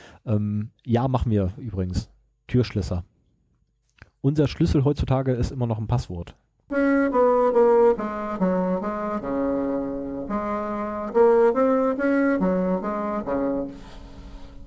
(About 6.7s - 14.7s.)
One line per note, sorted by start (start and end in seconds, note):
6.70 7.11 C#4
7.11 7.52 B3
7.52 7.94 A#3
7.97 8.39 G#3
8.39 8.80 F#3
8.80 9.20 G#3
9.20 10.26 C#3
10.28 11.13 G#3
11.13 11.53 A#3
11.53 11.95 C4
11.97 12.39 C#4
12.39 12.81 F#3
12.81 13.23 G#3
13.25 13.67 C#3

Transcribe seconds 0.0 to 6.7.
Ähm, ja, machen wir übrigens. Türschlösser. Unser Schlüssel heutzutage ist immer noch ein Passwort,